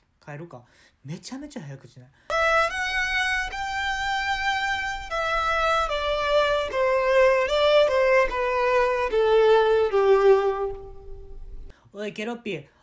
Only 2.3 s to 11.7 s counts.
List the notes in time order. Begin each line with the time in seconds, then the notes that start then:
2.30 E5
2.69 F#5
3.51 G5
5.10 E5
5.88 D5
6.71 C5
7.47 D5
7.87 C5
8.29 B4
9.10 A4
9.90 G4